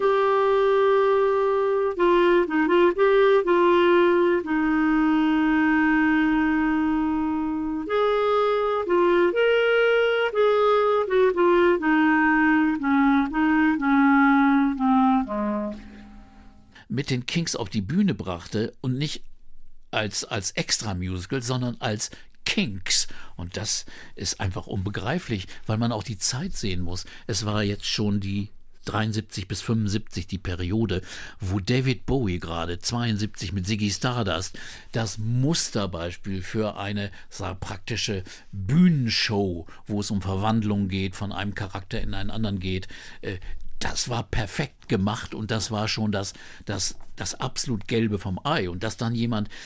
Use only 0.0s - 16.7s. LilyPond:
\new Staff \with { instrumentName = "clarinet" } { \time 4/4 \tempo 4 = 122 g'1 | f'4 dis'8 f'8 g'4 f'4~ | f'4 dis'2.~ | dis'1 |
gis'2 f'4 ais'4~ | ais'4 gis'4. fis'8 f'4 | dis'2 cis'4 dis'4 | cis'2 c'4 gis4 | }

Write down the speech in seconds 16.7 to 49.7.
mit den Kings auf die Bühne brachte und nicht als, als Extra-Musical, sondern als Kinks. Und das ist einfach unbegreiflich, weil man auch die Zeit sehen muss. Es war jetzt schon die 73 bis 75 die Periode, wo David Bowie gerade 72 mit Ziggy Stardust das Musterbeispiel für eine praktische Bühnenshow, wo es um Verwandlung geht, von einem Charakter in einen anderen geht, äh, das war perfekt gemacht und das war schon das, das, das absolut Gelbe vom Ei. Und dass dann jemand